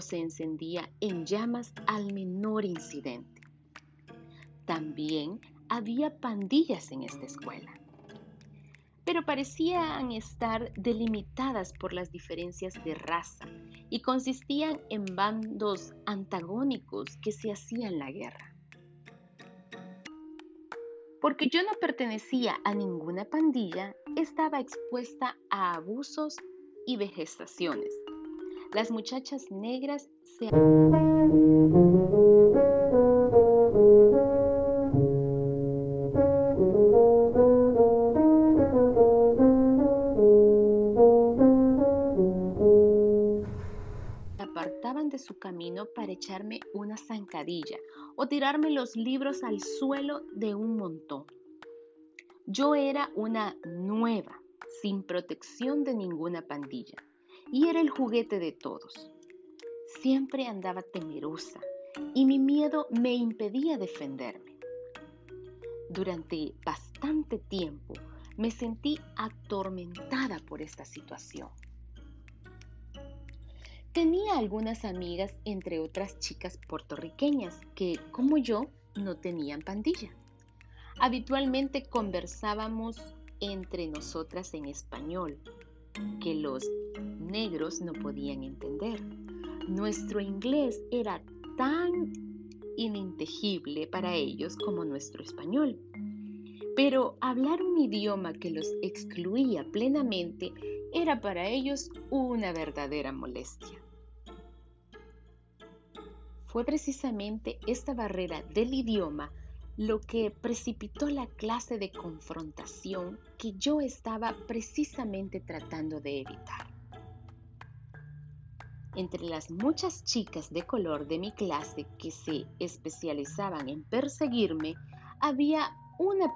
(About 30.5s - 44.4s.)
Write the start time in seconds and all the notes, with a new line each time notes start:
30.52 D#3
30.91 D#4
31.29 D#3
31.73 F3
31.92 F#3
32.11 G#3
32.53 C#4
32.91 B3
33.32 A#3
33.73 G#3
34.11 C#4
34.92 C#3
36.14 C#4
36.58 F#3
36.72 G#3
36.92 A#3
37.34 B3
37.74 A#3
38.15 D#4
38.57 C#4
38.72 B3
38.95 A#3
39.38 C4
39.77 C#4
40.15 G#3
40.96 A#3
41.38 C4
41.77 C#4
42.15 F#3
42.59 G#3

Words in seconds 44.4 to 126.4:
apartaban de su camino para echarme una zancadilla o tirarme los libros al suelo de un montón. Yo era una nueva, sin protección de ninguna pandilla, y era el juguete de todos. Siempre andaba temerosa y mi miedo me impedía defenderme. Durante bastante tiempo me sentí atormentada por esta situación. Tenía algunas amigas, entre otras chicas puertorriqueñas, que, como yo, no tenían pandilla. Habitualmente conversábamos entre nosotras en español, que los negros no podían entender. Nuestro inglés era tan inintegible para ellos como nuestro español. Pero hablar un idioma que los excluía plenamente era para ellos una verdadera molestia. Fue precisamente esta barrera del idioma lo que precipitó la clase de confrontación que yo estaba precisamente tratando de evitar. Entre las muchas chicas de color de mi clase que se especializaban en perseguirme, había una